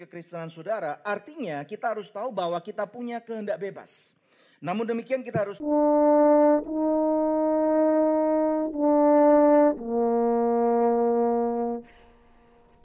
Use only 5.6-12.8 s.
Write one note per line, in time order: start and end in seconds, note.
5.60 6.63 D4
6.66 8.73 D#4
8.73 9.76 D4
9.77 11.84 A#3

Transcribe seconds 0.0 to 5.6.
kekristenan saudara, artinya kita harus tahu bahwa kita punya kehendak bebas. Namun demikian kita harus